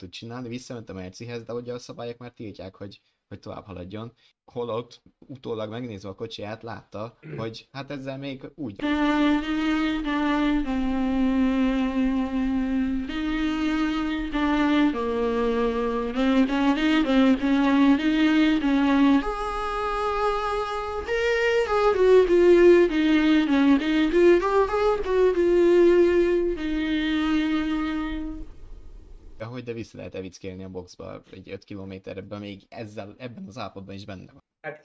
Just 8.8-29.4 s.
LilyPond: \new Staff \with { instrumentName = "viola" } { \time 4/4 \tempo 4 = 98 d'4 dis'4 d'4 c'4~ | c'2. dis'4~ | dis'4 d'4 ais2 | c'8 cis'8 dis'8 c'8 cis'4 dis'4 |
cis'4 gis'2. | ais'4 gis'8 fis'8 f'4 dis'4 | cis'8 dis'8 f'8 g'8 gis'8 fis'8 f'4~ | f'4 dis'2. | }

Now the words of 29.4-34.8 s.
ahogy, de vissza lehet evickélni a boxba egy 5 kilométerben, még ezzel, ebben az állapotban is benne van. Hát